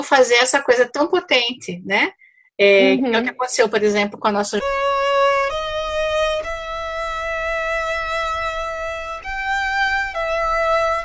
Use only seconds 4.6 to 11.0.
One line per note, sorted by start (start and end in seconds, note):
4.60 5.49 C#5
5.49 6.42 D#5
6.43 9.20 E5
9.23 10.14 G5
10.14 11.04 E5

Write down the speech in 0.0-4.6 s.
fazer essa coisa tão potente, né? É, uhum. É o que aconteceu, por exemplo, com a nossa